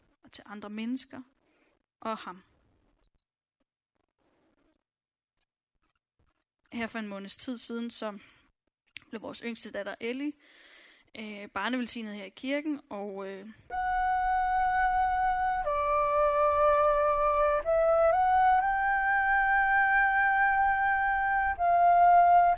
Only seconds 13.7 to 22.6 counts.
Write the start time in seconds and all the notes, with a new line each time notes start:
13.70 F#5
15.64 D5
17.64 E5
18.12 F#5
18.60 G5
21.57 F5